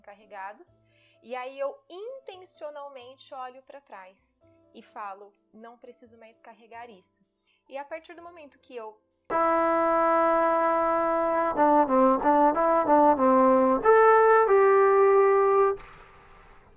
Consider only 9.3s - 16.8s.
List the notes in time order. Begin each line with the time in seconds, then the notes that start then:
9.30 E4
11.56 D4
11.87 C4
12.22 D4
12.54 E4
12.86 D4
13.16 C4
13.83 A4
14.47 G4